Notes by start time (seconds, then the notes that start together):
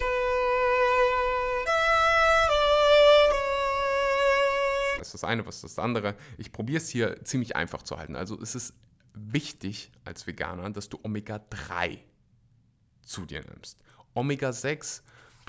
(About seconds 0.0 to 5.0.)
0.00 B4
1.66 E5
2.48 D5
3.31 C#5